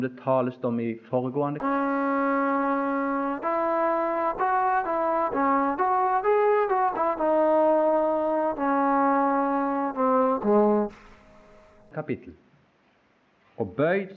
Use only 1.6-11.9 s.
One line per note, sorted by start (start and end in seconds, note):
1.60 3.42 C#4
3.42 4.35 E4
4.39 4.85 F#4
4.85 5.31 E4
5.33 5.77 C#4
5.77 6.23 F#4
6.23 6.69 G#4
6.69 6.92 F#4
6.96 7.17 E4
7.17 8.56 D#4
8.56 9.94 C#4
9.94 10.41 C4
10.43 10.89 G#3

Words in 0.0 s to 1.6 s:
det tales om i foregående